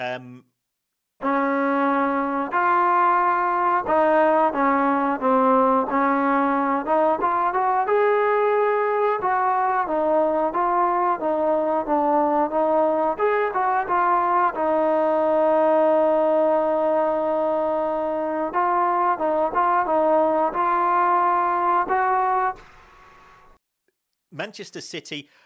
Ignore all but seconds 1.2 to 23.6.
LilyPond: \new Staff \with { instrumentName = "trombone" } { \time 4/4 \tempo 4 = 90 cis'2 f'2 | dis'4 cis'4 c'4 cis'4~ | cis'8 dis'8 f'8 fis'8 gis'2 | fis'4 dis'4 f'4 dis'4 |
d'4 dis'4 gis'8 fis'8 f'4 | dis'1~ | dis'2 f'4 dis'8 f'8 | dis'4 f'2 fis'4 | }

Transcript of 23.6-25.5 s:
Manchester City,